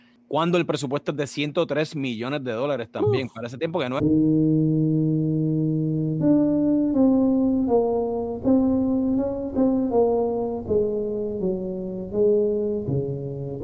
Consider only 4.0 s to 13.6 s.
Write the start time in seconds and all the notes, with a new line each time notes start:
4.00 D#3
6.20 D4
6.93 C4
7.67 A#3
8.44 C4
9.16 C#4
9.55 C4
9.90 A#3
10.67 G#3
11.39 F#3
12.11 G#3
12.87 C#3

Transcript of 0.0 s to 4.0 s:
Cuando el presupuesto es de 103 millones de dólares también, para ese tiempo, que no